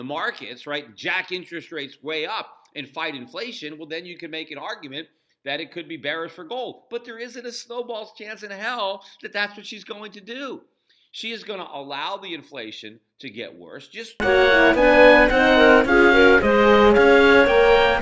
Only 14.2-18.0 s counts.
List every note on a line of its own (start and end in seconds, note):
14.20 14.74 A#3
14.20 14.50 F#4
14.20 14.77 C#5
14.20 14.75 F#5
14.50 14.76 E4
14.74 15.28 B3
14.74 15.31 D4
14.74 15.31 B4
14.74 15.29 G#5
15.29 15.84 C4
15.29 15.85 D#4
15.29 15.56 C5
15.29 15.83 F#5
15.56 15.84 A#4
15.85 16.39 C#4
15.85 16.12 F4
15.85 16.12 G#4
15.85 16.41 F5
16.12 16.39 F#4
16.12 16.40 A#4
16.39 16.96 G#3
16.39 17.46 G#4
16.39 16.91 C5
16.39 16.93 D#5
16.91 17.46 C#4
16.91 18.00 C#5
16.91 17.47 F5
17.46 18.01 A#3
17.46 18.00 A#4
17.46 18.01 G5